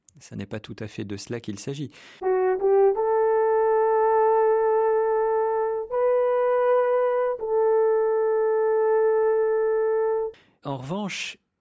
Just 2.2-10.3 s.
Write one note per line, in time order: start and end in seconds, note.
2.21 2.58 F#4
2.59 2.95 G4
2.95 5.90 A4
5.90 7.38 B4
7.39 10.34 A4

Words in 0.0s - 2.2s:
Ce n'est pas tout à fait de cela qu'il s'agit.